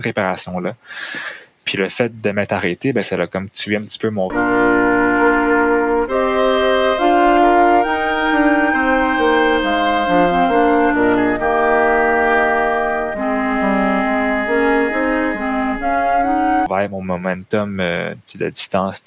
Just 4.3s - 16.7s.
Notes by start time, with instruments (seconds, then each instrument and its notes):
4.30 bassoon A#2, clarinet D4, oboe F4, flute A#4
5.19 bassoon A#3
6.07 bassoon C4, clarinet G4, oboe C5, flute D#5
6.98 bassoon D4, clarinet F4, flute F5
7.42 oboe A#4
7.83 clarinet D#4, bassoon D#4, flute G5
8.31 bassoon D4
8.73 bassoon C4, oboe C5
9.17 bassoon A#3
9.63 bassoon G#3, flute F5
10.05 bassoon F3, clarinet D4
10.30 clarinet C4
10.47 bassoon A#3, clarinet D4
10.93 bassoon A#2, oboe A#4, flute D#5
11.16 oboe G#4
11.38 bassoon D#3, clarinet A#3, oboe G4
13.14 bassoon G#3, clarinet C4, oboe G#4
13.60 bassoon G3
14.04 bassoon G#3
14.46 bassoon A#3, clarinet C#4
14.90 bassoon C4, clarinet D#4
15.33 bassoon G#3, clarinet C4
15.77 clarinet C#4, bassoon C#4, flute F5
16.23 clarinet D#4, flute F#5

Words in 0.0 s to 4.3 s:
réparation-là. Puis le fait de m'être arrêté, ben, ça a comme tué un petit peu mon